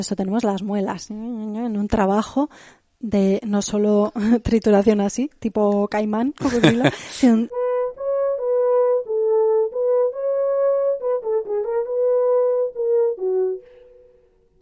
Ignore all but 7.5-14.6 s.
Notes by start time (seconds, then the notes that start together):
7.50 B4
7.96 C#5
8.38 B4
9.06 A4
9.72 B4
10.12 C#5
11.00 B4
11.23 A4
11.45 G#4
11.64 A#4
11.85 B4
12.75 A#4
13.17 F#4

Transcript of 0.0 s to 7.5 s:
eso tenemos las muelas. En un trabajo de no solo trituración así, tipo caimán, sino